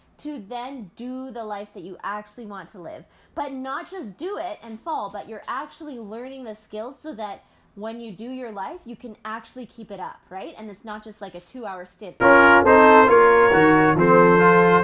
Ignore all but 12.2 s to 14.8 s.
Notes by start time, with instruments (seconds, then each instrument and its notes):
12.20 tuba C#4, trombone C#4, horn F4, trumpet A#4
12.63 tuba C4, trombone D#4, horn A4, trumpet C5
13.06 tuba A#3, trombone F4, horn A#4, trumpet C#5
13.53 tuba D#3, trombone F#4
13.95 tuba F3, trombone C4, horn A4, trumpet C5
14.38 trombone F4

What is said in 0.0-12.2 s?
to then do the life that you actually want to live. But not just do it and fall, but you're actually learning the skills so that when you do your life, you can actually keep it up, right? And it's not just like a two hour stint.